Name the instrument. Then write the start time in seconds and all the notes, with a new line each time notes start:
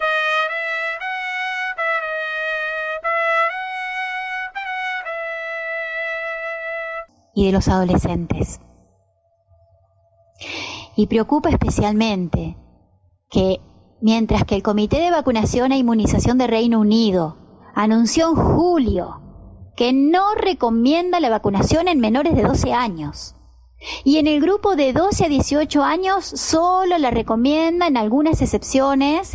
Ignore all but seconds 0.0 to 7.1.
trumpet
0.00 D#5
0.48 E5
1.00 F#5
1.77 E5
2.00 D#5
3.03 E5
3.49 F#5
4.54 G5
4.65 F#5
5.04 E5